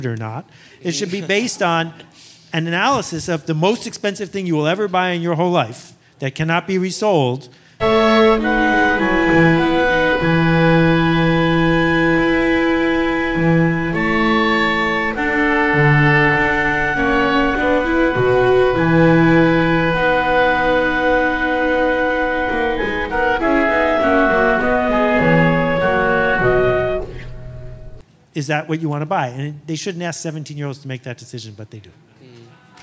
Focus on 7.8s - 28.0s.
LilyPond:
<<
  \new Staff \with { instrumentName = "clarinet" } { \time 4/4 \tempo 4 = 100 e''4 fis''4 gis''4 fis''4 | gis''1~ | gis''2~ gis''16 a''4.~ a''16~ | a''16 fis''2.~ fis''8.~ |
fis''2~ fis''16 gis''4.~ gis''16~ | gis''16 fis''2.~ fis''8.~ | fis''4 gis''8 fis''8 e''2 | dis''4 cis''2 dis''4 | }
  \new Staff \with { instrumentName = "oboe" } { \time 4/4 cis''4 b'2.~ | b'1~ | b'2~ b'16 cis''4.~ cis''16~ | cis''16 a'2. cis''8.~ |
cis''16 b'2.~ b'8.~ | b'1~ | b'4. ais'8 gis'4 fis'4~ | fis'8 gis'4. fis'2 | }
  \new Staff \with { instrumentName = "viola" } { \time 4/4 a'4 dis'4 e'4. dis'8 | e'1~ | e'1~ | e'16 d'2. cis'8.~ |
cis'16 d'8 e'8 fis'4 e'4.~ e'16~ | e'16 dis'2.~ dis'8.~ | dis'2 e'8 dis'8 cis'8 ais8 | b2 ais4 fis4 | }
  \new Staff \with { instrumentName = "double bass" } { \time 4/4 a4. gis8 fis8 e8 b4 | e2.~ e16 e'8.~ | e'4~ e'16 e4 a4.~ a16~ | a16 d'4 d4 d'4 ais8.~ |
ais16 b4 b,4 e4.~ e16~ | e16 b2.~ b8.~ | b8 ais8 gis8 b8 cis'8 b8 ais8 fis8 | b8 gis8 e4 fis4 b,4 | }
>>